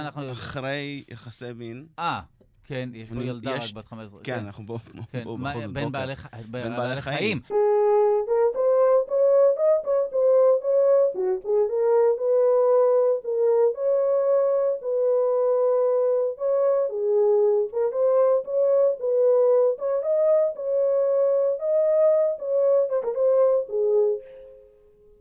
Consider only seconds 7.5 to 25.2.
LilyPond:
\new Staff \with { instrumentName = "horn" } { \time 4/4 \tempo 4 = 115 gis'4. ais'8 c''4 cis''4 | dis''8 cis''8 c''4 cis''4 fis'8 gis'8 | ais'4 b'2 ais'4 | cis''2 b'2~ |
b'4 cis''4 gis'4. ais'8 | c''4 cis''4 b'4. cis''8 | dis''4 cis''2 dis''4~ | dis''8 cis''4 c''16 ais'16 c''4 gis'4 | }